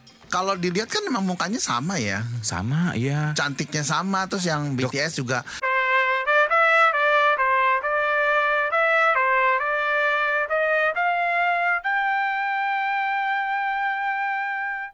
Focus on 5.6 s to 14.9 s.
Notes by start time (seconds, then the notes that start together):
5.62 C5
6.25 D5
6.49 E5
6.92 D5
7.37 C5
7.82 D5
8.71 E5
9.15 C5
9.59 D5
10.49 D#5
10.95 F5
11.83 G5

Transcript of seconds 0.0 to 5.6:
kalau dilihat kan memang mukanya sama ya Sama, iya. cantiknya sama terus yang BTS juga